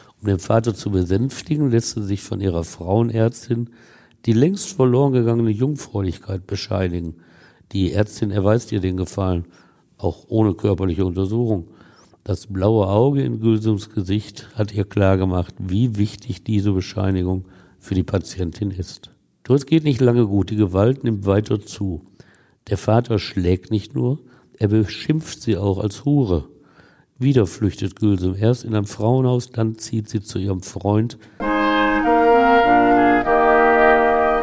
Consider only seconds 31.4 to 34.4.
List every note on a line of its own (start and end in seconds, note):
31.40 32.01 G#3
31.40 32.31 D#4
31.40 32.01 C5
31.40 32.02 G#5
32.02 32.63 A#3
32.02 32.95 A#4
32.02 33.23 F5
32.31 32.61 C4
32.63 33.23 A#2
32.63 33.22 D4
32.95 33.24 G#4
33.22 34.43 D#3
33.22 34.43 A#3
33.22 34.43 G4
33.22 34.43 D#5